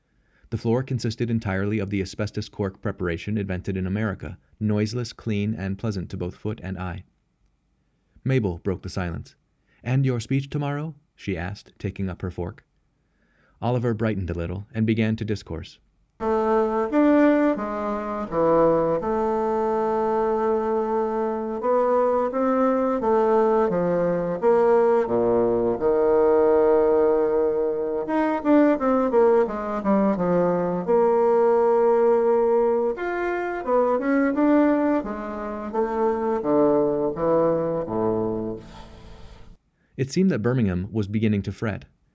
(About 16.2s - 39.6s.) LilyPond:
\new Staff \with { instrumentName = "bassoon" } { \time 4/4 \tempo 4 = 86 a4 d'4 gis4 e4 | a2.~ a8. b16~ | b8. c'4 a4 f4 ais16~ | ais8. ais,4 dis2~ dis16~ |
dis4 dis'8 d'8 c'8 ais8 gis8 g8 | f4 ais2. | f'4 b8 cis'8 d'4 gis4 | a4 d4 e4 a,4 | }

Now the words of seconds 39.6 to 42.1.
It seemed that Birmingham was beginning to fret.